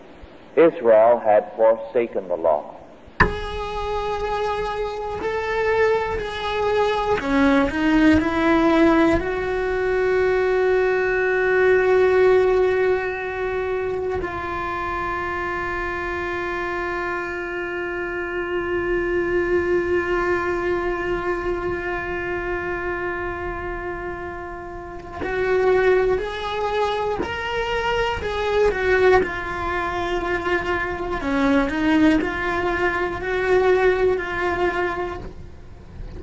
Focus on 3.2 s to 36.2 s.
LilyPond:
\new Staff \with { instrumentName = "cello" } { \time 4/4 \tempo 4 = 60 gis'2 a'4 gis'4 | cis'8 dis'8 e'4 fis'2~ | fis'2. f'4~ | f'1~ |
f'1~ | f'2 fis'4 gis'4 | ais'4 gis'8 fis'8 f'2 | cis'8 dis'8 f'4 fis'4 f'4 | }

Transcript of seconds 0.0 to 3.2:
Israel had forsaken the law.